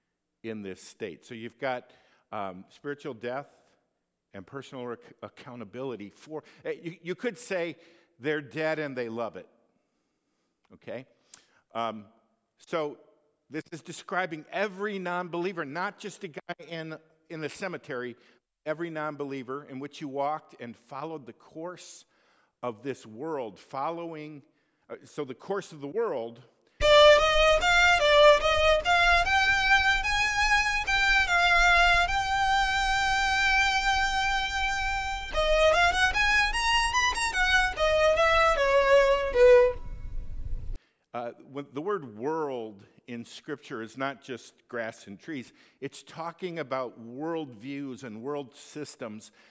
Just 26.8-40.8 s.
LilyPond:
\new Staff \with { instrumentName = "violin" } { \time 4/4 \tempo 4 = 148 d''4 dis''4 f''4 d''4 | dis''4 f''4 g''2 | gis''2 g''4 f''4~ | f''4 g''2.~ |
g''1~ | g''4 dis''4 f''8 fis''8 gis''4 | ais''4 b''8 ais''8 fis''4 dis''4 | e''4 cis''2 b'4 | }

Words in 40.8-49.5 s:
Uh, the word world in Scripture is not just grass and trees. It's talking about world views and world systems